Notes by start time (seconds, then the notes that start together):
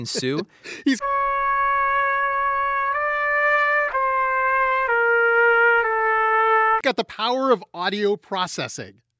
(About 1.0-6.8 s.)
1.00 C#5
2.93 D5
3.93 C5
4.88 A#4
5.83 A4